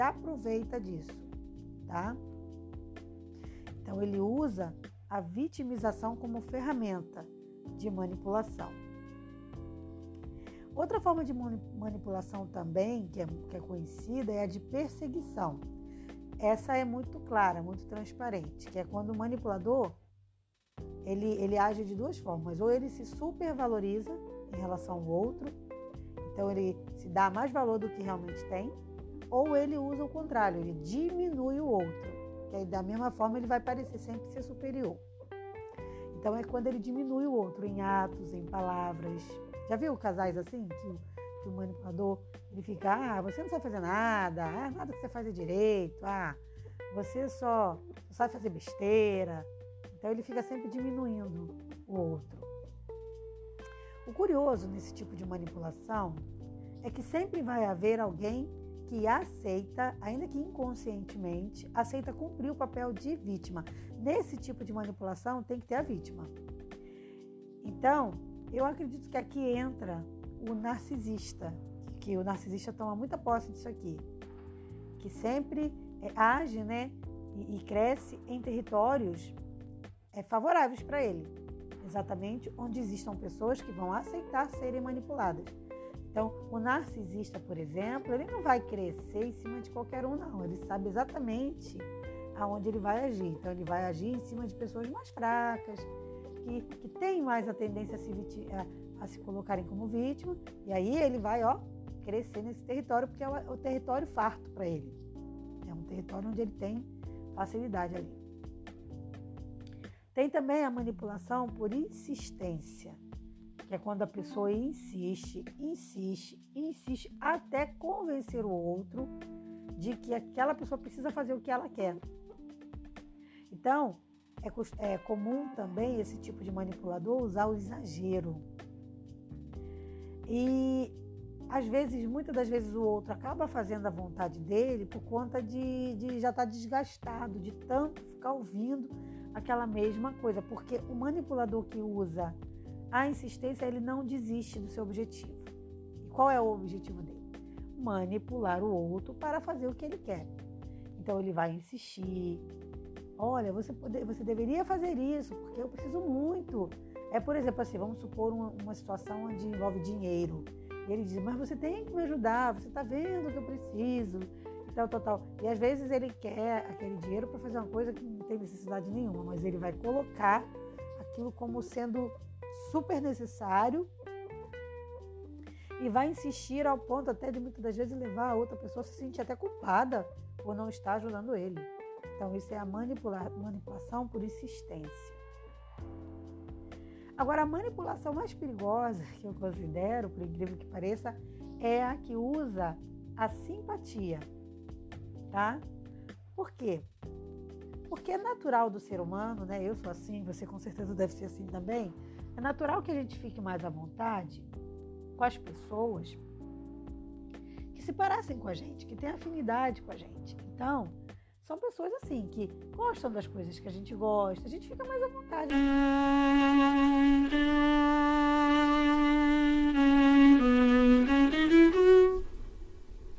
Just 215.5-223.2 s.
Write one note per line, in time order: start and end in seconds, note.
215.50 217.28 C#4
217.31 219.74 D4
219.74 220.39 C#4
220.39 221.06 B3
221.07 221.29 C#4
221.32 221.50 D#4
221.50 221.72 E4
221.73 222.17 F#4